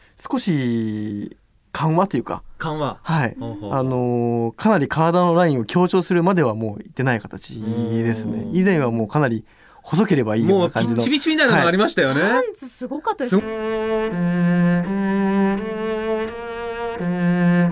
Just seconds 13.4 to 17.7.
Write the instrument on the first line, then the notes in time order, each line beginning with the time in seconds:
cello
13.40 A3
14.11 F3
14.85 G3
15.58 A3
16.28 A#3
16.99 F3